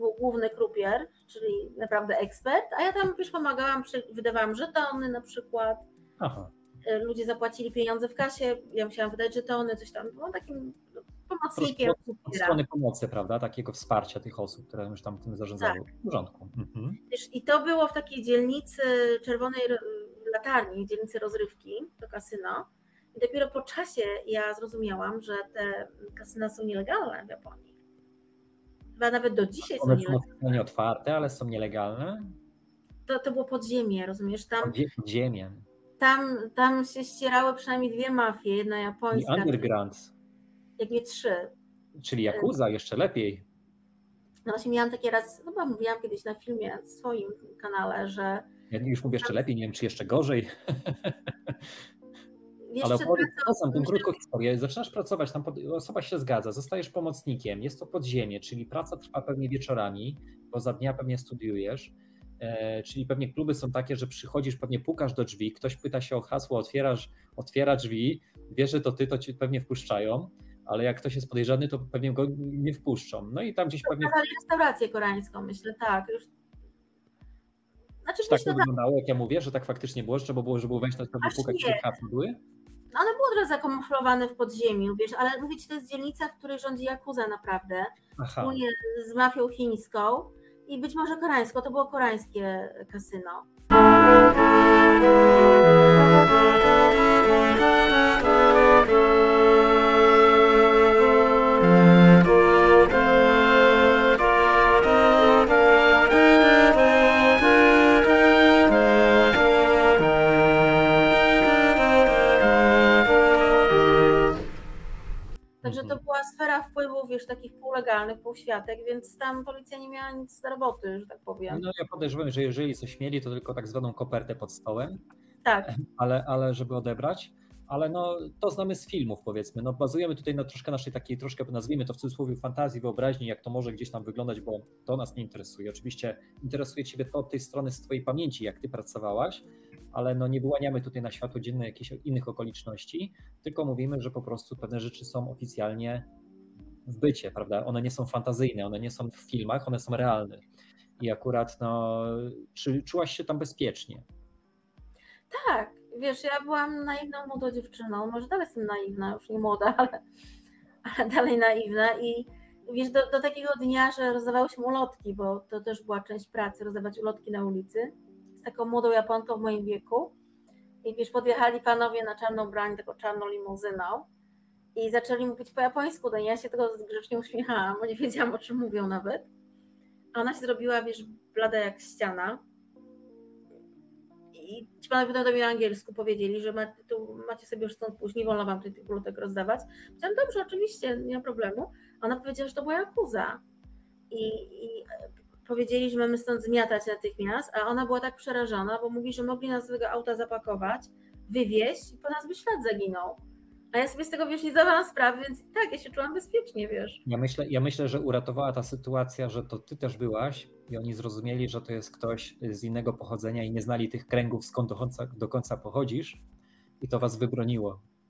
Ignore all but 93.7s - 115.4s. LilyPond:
<<
  \new Staff \with { instrumentName = "oboe" } { \time 4/4 \tempo 4 = 93 e'4 a'4 e''2~ | e''2 fis''4 e''8 d''8 | e''1~ | e''16 f''4 d''4 f''4.~ f''16~ |
f''16 d''4 dis''4 f''4 g''8.~ | g''16 gis''2 g''4 f''8.~ | f''4~ f''16 g''2~ g''8.~ | g''4 f''4. dis''4. | }
  \new Staff \with { instrumentName = "clarinet" } { \time 4/4 cis'8 d'8 e'4. fis'8 gis'4 | a'2. gis'4 | a'1~ | a'4~ a'16 f'4 c''4.~ c''16~ |
c''16 ais'4. a'8 ais'4.~ ais'16~ | ais'16 c''4 ais'2 c''8.~ | c''16 ais'2.~ ais'8. | c''2 ais'2 | }
  \new Staff \with { instrumentName = "trombone" } { \time 4/4 a8 b8 cis'4 b4. cis'16 d'16 | cis'8 d'8 e'8 cis'8 d'8 cis'8 d'4 | cis'2.~ cis'16 c'8.~ | c'4~ c'16 ais4 c'4.~ c'16~ |
c'16 f'4 dis'4 d'4 dis'8.~ | dis'4~ dis'16 f'4 dis'4.~ dis'16~ | dis'16 d'4 dis'2~ dis'8.~ | dis'2 d'4 g'4 | }
  \new Staff \with { instrumentName = "cello" } { \time 4/4 a,4 a4 gis4 e4 | a8 b8 cis'8 a8 d'8 cis'8 b4 | a1~ | a16 f4 ais4 a4.~ a16~ |
a16 ais4 c'4 ais4 dis'8 d'16~ | d'16 c'4 d'4 dis'4 gis8.~ | gis16 ais4 dis4.~ dis16 dis'8 d'8 | c'8 ais8 gis4 ais4 dis4 | }
>>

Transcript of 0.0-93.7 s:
Był główny krupier, czyli naprawdę ekspert, a ja tam już pomagałam, wydawałam żetony na przykład. Aha. E, ludzie zapłacili pieniądze w kasie, ja musiałam wydać żetony, coś tam. Byłam takim pomocnikiem. Od strony pomocy, prawda? Takiego wsparcia tych osób, które już tam tym zarządzały. Tak. W porządku. Mhm. I to było w takiej dzielnicy Czerwonej Latarni, dzielnicy rozrywki, to kasyno. I dopiero po czasie ja zrozumiałam, że te kasyna są nielegalne w Japonii. Chyba nawet do dzisiaj One są nielegalne. One nie otwarte, ale są nielegalne? To, to było podziemie, rozumiesz? Tam, podziemie. Tam, tam się ścierały przynajmniej dwie mafie, jedna japońska. I underground. Jak nie trzy. Czyli Yakuza, jeszcze lepiej. No właśnie miałam takie raz, chyba mówiłam kiedyś na filmie w swoim kanale, że... Ja już mówię jeszcze lepiej, nie wiem czy jeszcze gorzej. Ale czasem tą krótką historię. Zaczynasz pracować, tam osoba się zgadza, zostajesz pomocnikiem, jest to podziemie, czyli praca trwa pewnie wieczorami, bo za dnia pewnie studiujesz. E, czyli pewnie kluby są takie, że przychodzisz, pewnie pukasz do drzwi, ktoś pyta się o hasło, otwierasz, otwiera drzwi, wie, że to ty, to ci pewnie wpuszczają, ale jak ktoś jest podejrzany, to pewnie go nie wpuszczą. No i tam gdzieś to pewnie. restaurację koreańską, myślę, tak. Już znaczy, Czy tak to wyglądało, jak ja mówię, że tak faktycznie było, że trzeba było, żeby wejść na to, pukać, czy były? No one były trochę zakamuflowane w podziemiu, wiesz, ale mówię ci, to jest dzielnica, w której rządzi Jakuza naprawdę, wspólnie z mafią chińską i być może koreańską, to było koreańskie kasyno.